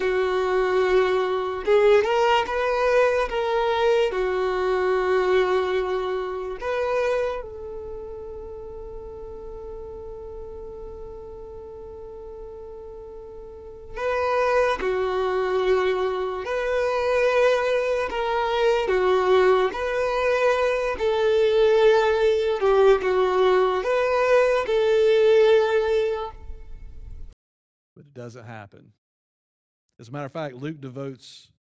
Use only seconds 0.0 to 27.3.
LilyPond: \new Staff \with { instrumentName = "violin" } { \time 4/4 \tempo 4 = 73 fis'2 gis'8 ais'8 b'4 | ais'4 fis'2. | b'4 a'2.~ | a'1~ |
a'4 b'4 fis'2 | b'2 ais'4 fis'4 | b'4. a'2 g'8 | fis'4 b'4 a'2 | }